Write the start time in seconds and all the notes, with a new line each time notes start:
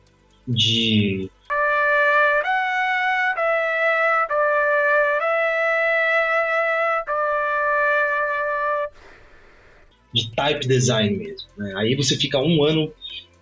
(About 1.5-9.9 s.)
1.50 D5
2.43 F#5
3.36 E5
4.29 D5
5.20 E5
7.07 D5